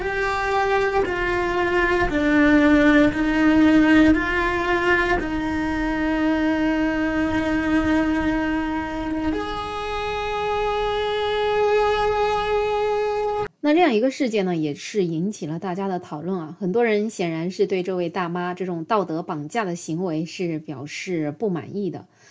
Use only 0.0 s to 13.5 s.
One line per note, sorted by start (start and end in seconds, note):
0.00 1.03 G4
1.05 2.08 F4
2.09 3.12 D4
3.12 4.14 D#4
4.14 5.17 F4
5.19 9.32 D#4
9.32 13.46 G#4